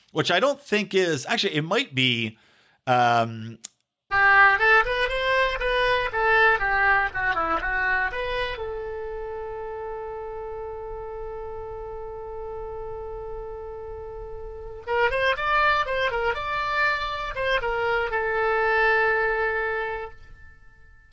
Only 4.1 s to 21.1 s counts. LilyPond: \new Staff \with { instrumentName = "oboe" } { \time 4/4 \tempo 4 = 120 g'4 a'8 b'8 c''4 b'4 | a'4 g'4 fis'8 e'8 fis'4 | b'4 a'2.~ | a'1~ |
a'1~ | a'4. ais'8 c''8 d''4 c''8 | ais'8 d''2 c''8 ais'4 | a'1 | }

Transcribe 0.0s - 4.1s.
which I don't think is actually, it might be um,